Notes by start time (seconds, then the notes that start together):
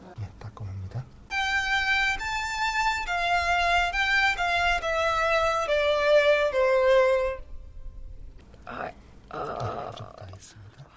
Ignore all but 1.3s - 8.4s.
1.30 G5
2.19 A5
3.06 F5
3.92 G5
4.37 F5
4.81 E5
5.68 D5
6.52 C5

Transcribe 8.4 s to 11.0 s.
아, 아... 예, 있습니다.